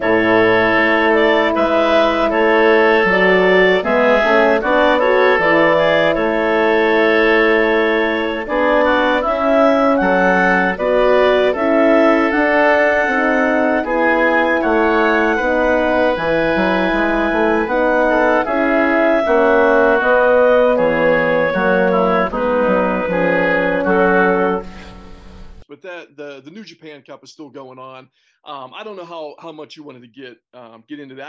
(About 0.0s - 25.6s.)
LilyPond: <<
  \new Staff \with { instrumentName = "clarinet" } { \time 4/4 \tempo 4 = 78 cis''4. d''8 e''4 cis''4 | d''4 e''4 d''8 cis''8 d''4 | cis''2. d''4 | e''4 fis''4 d''4 e''4 |
fis''2 gis''4 fis''4~ | fis''4 gis''2 fis''4 | e''2 dis''4 cis''4~ | cis''4 b'2 a'4 | }
  \new Staff \with { instrumentName = "oboe" } { \time 4/4 a'2 b'4 a'4~ | a'4 gis'4 fis'8 a'4 gis'8 | a'2. gis'8 fis'8 | e'4 a'4 b'4 a'4~ |
a'2 gis'4 cis''4 | b'2.~ b'8 a'8 | gis'4 fis'2 gis'4 | fis'8 e'8 dis'4 gis'4 fis'4 | }
  \new Staff \with { instrumentName = "horn" } { \time 4/4 e'1 | fis'4 b8 cis'8 d'8 fis'8 e'4~ | e'2. d'4 | cis'2 fis'4 e'4 |
d'4 dis'4 e'2 | dis'4 e'2 dis'4 | e'4 cis'4 b2 | ais4 b4 cis'2 | }
  \new Staff \with { instrumentName = "bassoon" } { \time 4/4 a,4 a4 gis4 a4 | fis4 gis8 a8 b4 e4 | a2. b4 | cis'4 fis4 b4 cis'4 |
d'4 c'4 b4 a4 | b4 e8 fis8 gis8 a8 b4 | cis'4 ais4 b4 e4 | fis4 gis8 fis8 f4 fis4 | }
>>